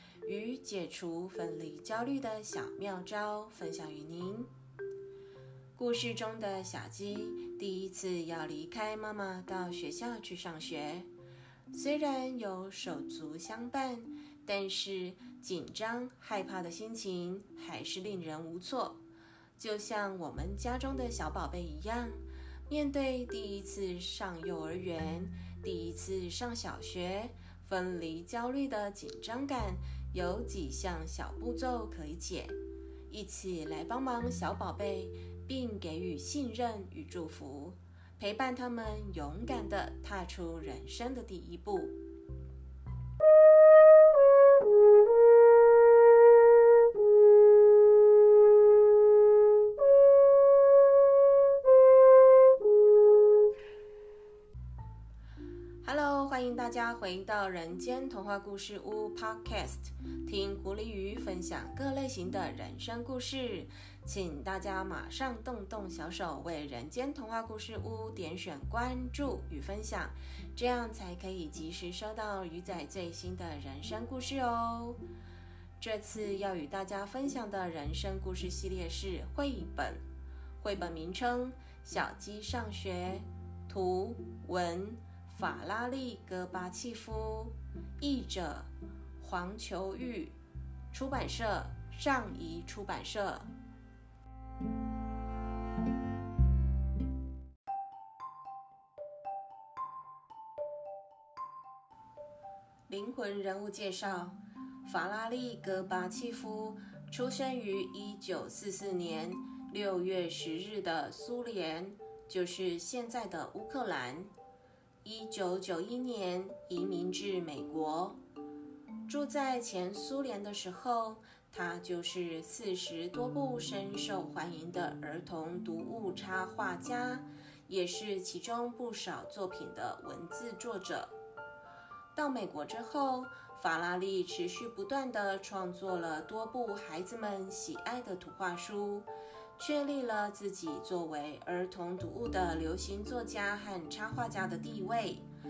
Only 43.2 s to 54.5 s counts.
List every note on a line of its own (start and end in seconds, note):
43.20 44.14 D#5
44.14 44.61 C#5
44.61 45.06 G#4
45.06 46.93 A#4
46.95 49.76 G#4
49.78 51.64 C#5
51.64 52.57 C5
52.60 53.54 G#4